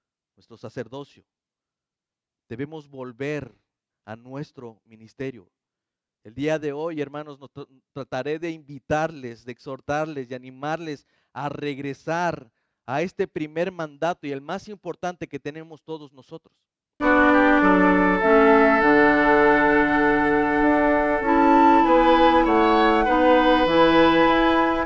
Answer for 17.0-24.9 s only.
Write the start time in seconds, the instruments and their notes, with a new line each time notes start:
17.00 bassoon B3, clarinet D4, oboe F#4, flute D5
17.32 oboe G4
17.61 bassoon F#3, oboe A4
18.21 bassoon A3, clarinet C#4, flute E5
18.80 bassoon D3, clarinet D4, flute F#5
20.61 bassoon D4
21.21 bassoon C#4, clarinet E4, flute A5
21.84 bassoon B3, oboe B4, flute G#5
22.44 bassoon A3, oboe C#5, flute F#5
23.05 bassoon B3, clarinet D#4, oboe B4
23.65 bassoon E3, clarinet E4, flute G#5
24.26 bassoon E4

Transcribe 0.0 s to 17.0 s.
nuestro sacerdocio. Debemos volver a nuestro ministerio. El día de hoy, hermanos, trataré de invitarles, de exhortarles y animarles a regresar a este primer mandato y el más importante que tenemos todos nosotros.